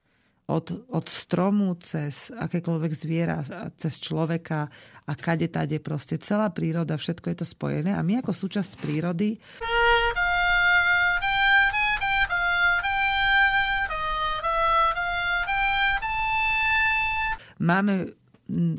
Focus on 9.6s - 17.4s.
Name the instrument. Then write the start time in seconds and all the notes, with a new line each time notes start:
oboe
9.60 A#4
10.15 F5
11.21 G5
11.72 G#5
12.00 G5
12.29 F5
12.82 G5
13.89 D#5
14.42 E5
14.94 F5
15.46 G5
16.01 A5